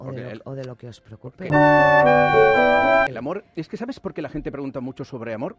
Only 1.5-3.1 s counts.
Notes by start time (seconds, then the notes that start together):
1.50 D4 F#4 D5 A5
1.76 C#4
2.02 B3 G5
2.31 A3 C#5
2.54 B3 E4 D5
2.82 C#4 E5